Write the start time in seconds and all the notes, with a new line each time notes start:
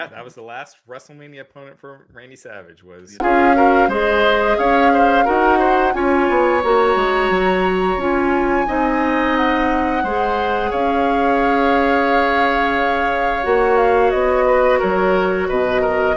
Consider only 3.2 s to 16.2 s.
3.20 C#4 F4 G#4 F5
3.54 F#4 A#4
3.88 G#3 G#4 C5 D#5
4.58 C#4 C#5 F5
4.92 C5
5.24 D#4 F#4 A#4 F#5
5.58 C5
5.92 C#4 F4 C#5 G#5
6.29 B3
6.63 A#3 F#4 A#5
6.95 G#3
7.30 F#3
7.97 C#4 F4 G#5
8.66 C4 D#4 D#5
9.36 F#5
10.03 G#3 G#4 C5
10.70 C#4 C#5 F5
13.43 A#3 F#4 F#5
13.77 F5
14.10 B3 D#5
14.46 B4
14.79 F#3 A#4 C#5
15.48 B2 B4 D#5
15.81 A#4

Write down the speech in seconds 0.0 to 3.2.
Yeah, that was the last WrestleMania opponent for Randy Savage was Yeah.